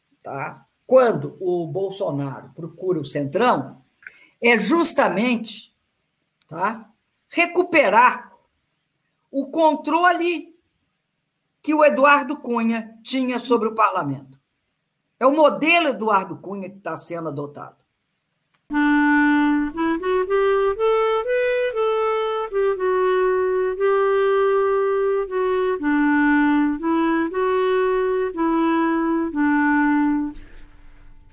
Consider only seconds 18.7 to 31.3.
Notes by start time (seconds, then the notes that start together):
18.70 D4
19.74 E4
19.99 F#4
20.26 G4
20.76 A4
21.24 B4
21.73 A4
22.51 G4
22.76 F#4
23.76 G4
25.27 F#4
25.79 D4
26.79 E4
27.30 F#4
28.34 E4
29.31 D4